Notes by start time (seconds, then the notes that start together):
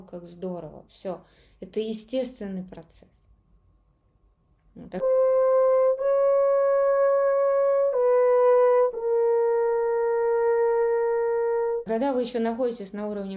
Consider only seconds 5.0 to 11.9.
5.00 C5
5.98 C#5
7.92 B4
8.93 A#4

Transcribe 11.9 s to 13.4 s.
когда вы еще находитесь на уровне